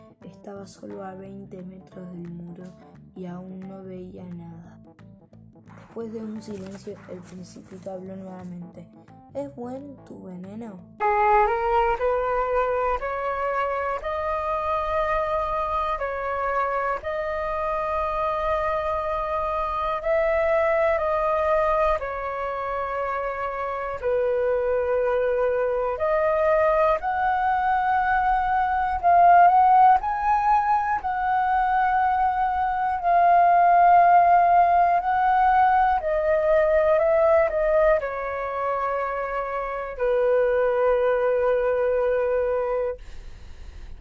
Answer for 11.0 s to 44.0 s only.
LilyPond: \new Staff \with { instrumentName = "flute" } { \time 4/4 \tempo 4 = 60 gis'8 ais'8 b'4 cis''4 dis''4~ | dis''4 cis''4 dis''2~ | dis''4 e''4 dis''4 cis''4~ | cis''4 b'2 dis''4 |
fis''2 f''8 fis''8 gis''4 | fis''2 f''2 | fis''4 dis''4 e''8 dis''8 cis''4~ | cis''4 b'2. | }